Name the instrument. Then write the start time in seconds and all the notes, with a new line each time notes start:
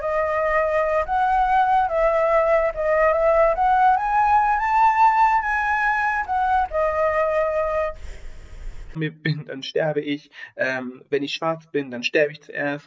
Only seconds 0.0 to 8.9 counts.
flute
0.00 D#5
1.05 F#5
1.88 E5
2.74 D#5
3.12 E5
3.55 F#5
3.96 G#5
4.59 A5
5.41 G#5
6.26 F#5
6.70 D#5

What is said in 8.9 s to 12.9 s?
mehr bin, dann sterbe ich. Ähm, wenn ich schwarz bin, dann sterbe ich zuerst.